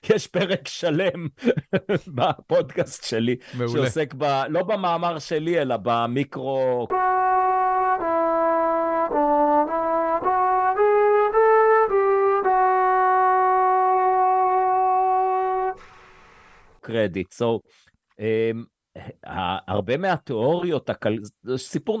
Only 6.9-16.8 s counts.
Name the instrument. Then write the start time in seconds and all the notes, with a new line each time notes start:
trombone
6.90 F#4
8.00 E4
9.12 D4
9.66 E4
10.23 F#4
10.75 G#4
11.32 A4
11.88 G4
12.44 F#4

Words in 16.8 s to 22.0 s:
קרדיט. So, הרבה מהתיאוריות, זה סיפור